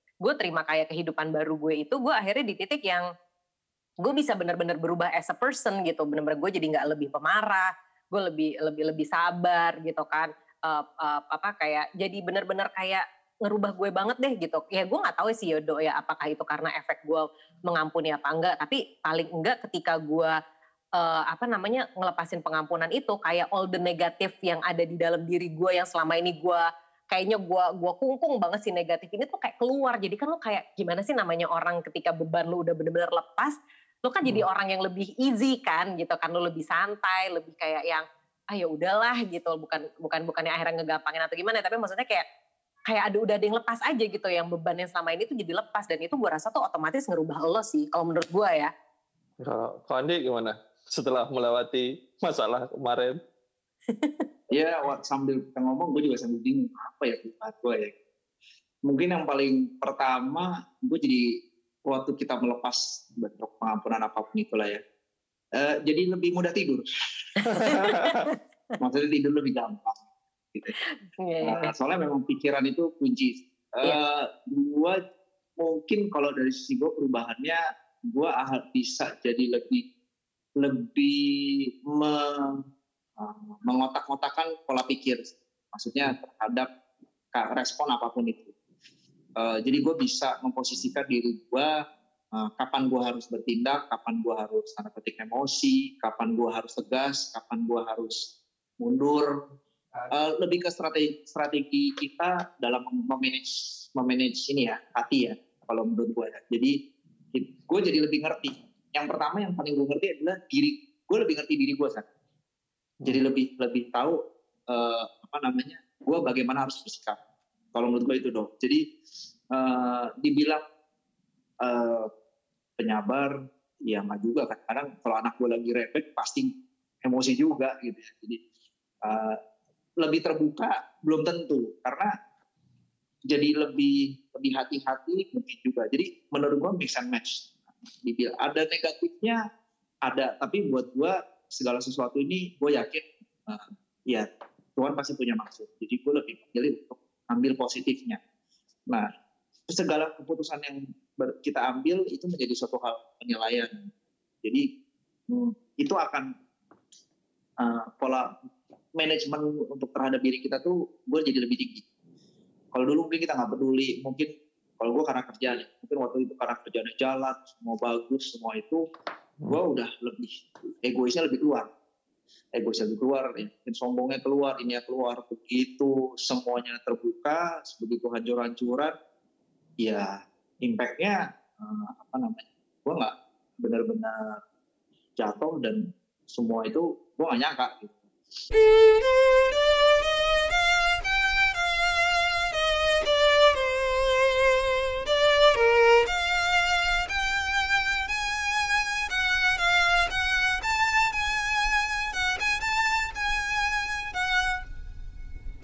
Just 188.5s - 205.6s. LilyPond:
\new Staff \with { instrumentName = "violin" } { \time 4/4 \tempo 4 = 119 a'4 c''4 d''4 dis''4 | f''4 g''4 f''2 | dis''4 d''4 c''2~ | c''4 d''4 ais'4 f''4~ |
f''4 g''2 gis''4~ | gis''4 fis''4 f''4 fis''4 | a''4 gis''2 fis''8 gis''8 | a''4 gis''2 fis''4 | }